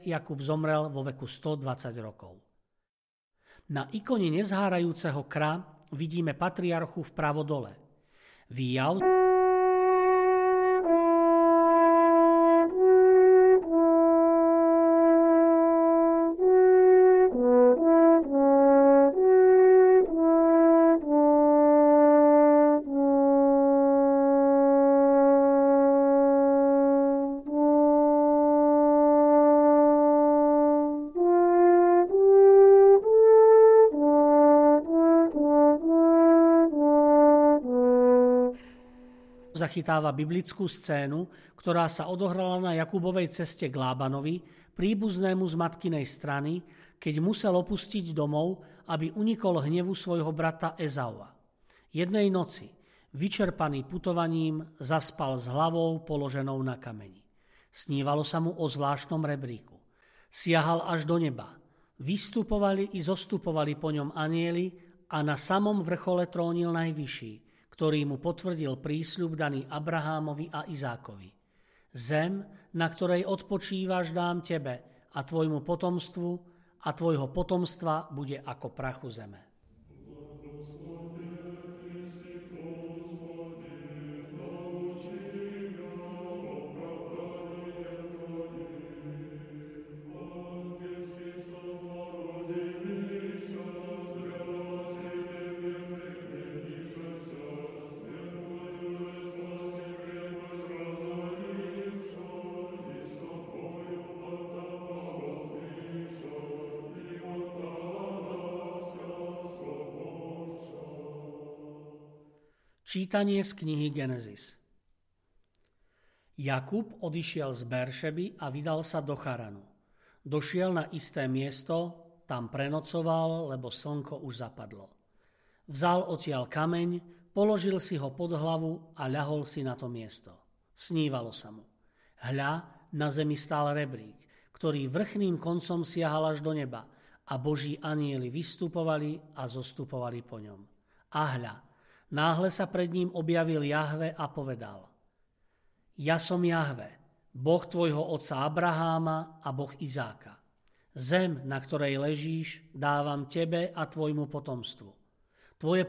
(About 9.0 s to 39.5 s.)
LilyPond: \new Staff \with { instrumentName = "horn" } { \time 4/4 \tempo 4 = 65 fis'2 e'2 | fis'4 e'2. | fis'4 b8 e'8 cis'4 fis'4 | e'4 d'2 cis'4~ |
cis'1 | d'1 | f'4 g'4 a'4 d'4 | e'8 d'8 e'4 d'4 b4 | }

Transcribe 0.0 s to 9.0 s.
Jakub zomrel vo veku 120 rokov. Na ikone nezhárajúceho kra vidíme patriarchu vpravo dole. Výjav